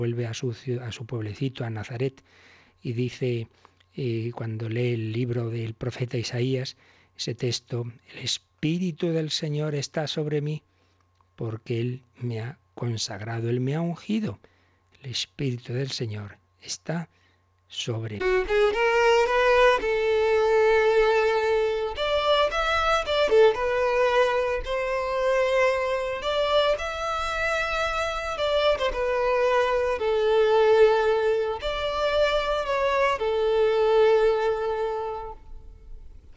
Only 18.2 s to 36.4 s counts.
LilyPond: \new Staff \with { instrumentName = "violin" } { \time 4/4 \tempo 4 = 112 fis'8 gis'8 ais'4 b'4 a'4~ | a'2. d''4 | e''4 d''8 a'8 b'2 | c''2. d''4 |
e''2. d''8. c''16 | b'2 a'2~ | a'4 d''2 cis''4 | a'1 | }